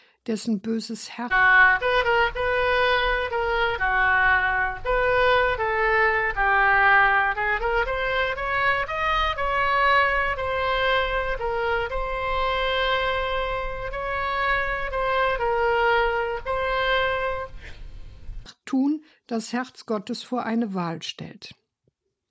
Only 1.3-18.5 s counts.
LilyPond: \new Staff \with { instrumentName = "oboe" } { \time 4/4 \tempo 4 = 119 fis'4 b'8 ais'8 b'2 | ais'4 fis'2 b'4~ | b'8 a'4. g'2 | gis'8 ais'8 c''4 cis''4 dis''4 |
cis''2 c''2 | ais'4 c''2.~ | c''4 cis''2 c''4 | ais'2 c''2 | }